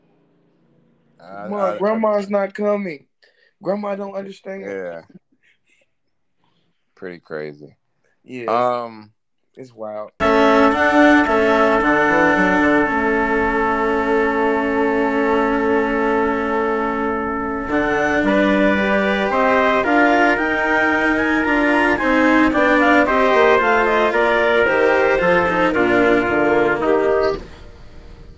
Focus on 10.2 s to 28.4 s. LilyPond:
<<
  \new Staff \with { instrumentName = "clarinet" } { \time 4/4 \tempo 4 = 112 e''4 fis''4 e''4 fis''4~ | fis''4 e''2.~ | e''1~ | e''2 fis''4 d''4~ |
d''4 dis''4 f''4 g''4~ | g''8 gis''8 ais''4 gis''4 g''8 f''8 | dis''4 f''8 dis''8 d''4 c''4~ | c''4 ais'2 g'4 | }
  \new Staff \with { instrumentName = "trumpet" } { \time 4/4 a'1~ | a'1~ | a'1~ | a'2. b'4~ |
b'4 c''4 ais'2~ | ais'2 c''4 d''4 | c''2 ais'2 | a'4 f'2 dis'4 | }
  \new Staff \with { instrumentName = "cello" } { \time 4/4 cis'4 d'4 cis'4 d'4~ | d'4 cis'2.~ | cis'1~ | cis'2 d'2 |
g'2 f'4 dis'4~ | dis'4 f'4 dis'4 d'4 | g'4 f'2 g'4 | f'8 dis'8 d'4 ais2 | }
  \new Staff \with { instrumentName = "bassoon" } { \time 4/4 a4 d'4 a4 d8 e8 | fis8 d8 a2.~ | a1~ | a2 d4 g4~ |
g4 c'4 d'4 dis'4~ | dis'4 d'4 c'4 b4 | c'8 ais8 a4 ais4 dis4 | f4 ais,4 d4 dis4 | }
>>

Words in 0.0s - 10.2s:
I- Ma, I- grandma's not coming. Grandma don't understand. Yeah, pretty crazy. Yeah, Um, it's wild.